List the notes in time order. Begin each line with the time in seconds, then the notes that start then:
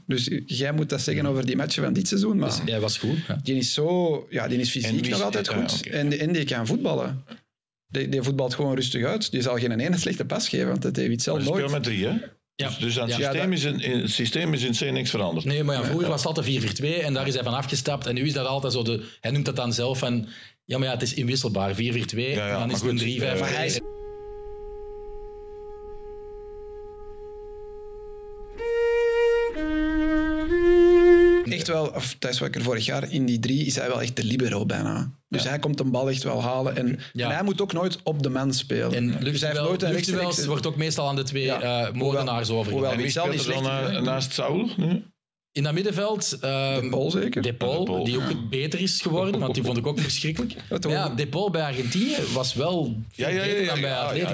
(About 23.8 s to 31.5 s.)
23.80 G#4
28.58 A#4
29.54 D#4
30.49 F4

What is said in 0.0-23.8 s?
Dus jij moet dat zeggen over die matchen van dit seizoen. Maar Hij was goed. Ja. die is zo, ja, die is fysiek wie nog altijd ja, goed. En, die, en die kan voetballen. Die, die voetbalt gewoon rustig uit. Die zal geen ene slechte pas geven, want dat heeft iets zelf nooit. spelen met drie, hè? Ja. Dus, dus aan het, Ja, systeem dat- is in, het systeem is in C niks veranderd. Nee, maar ja, vroeger was het altijd 4-4-2 en daar is hij van afgestapt. En nu is dat altijd zo de... Hij noemt dat dan zelf van... Ja, maar ja, het is inwisselbaar. 4-4-2, ja, en dan maar is het goed, een 3 5 eh, Maar hij is